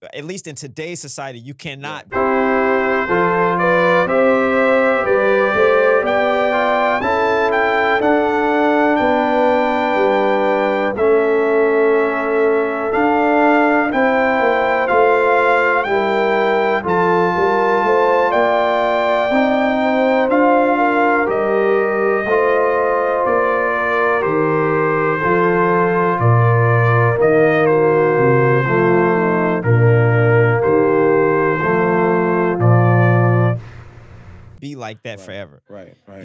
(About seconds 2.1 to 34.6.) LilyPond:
<<
  \new Staff \with { instrumentName = "trumpet" } { \time 4/4 \tempo 4 = 61 c''4. d''8 e''4 d''4 | g''4 a''8 g''8 fis''4 g''4~ | g''4 e''2 f''4 | g''4 f''4 g''4 a''4~ |
a''8 g''2 f''4 dis''8~ | dis''4. d''4 c''4.~ | c''8 d''4 dis''8 c''2 | ais'4 c''2 d''4 | }
  \new Staff \with { instrumentName = "horn" } { \time 4/4 g'4 a'8 b'8 c''4 b'8 c''8 | d''4 a'2 b'4~ | b'4 a'2. | c''2 ais'4 a'8 ais'8 |
c''8 d''4. c''4 ais'4~ | ais'8 c''4. ais'4. a'8~ | a'8 ais'4. fis'4 f'8 dis'8 | d'4 g'4 f'2 | }
  \new Staff \with { instrumentName = "trombone" } { \time 4/4 e'4 f'4 g'2~ | g'8 f'8 e'4 d'2~ | d'4 cis'2 d'4 | e'4 f'4 e'4 f'4~ |
f'4. dis'4 f'4 g'8~ | g'8 f'2 g'4 f'8~ | f'4. ais4. a4 | ais2 a4 f4 | }
  \new Staff \with { instrumentName = "tuba" } { \time 4/4 c'4 f4 c'4 g8 a8 | b4 cis'4 d'4 b4 | g4 a2 d'4 | c'8 ais8 a4 g4 f8 g8 |
a8 ais4 c'4 d'4 g8~ | g8 a4 ais4 dis4 f8~ | f8 ais,4 dis4 c8 f4 | ais,4 dis4 f4 ais,4 | }
>>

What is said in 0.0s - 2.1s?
At least in today's society, you cannot yeah.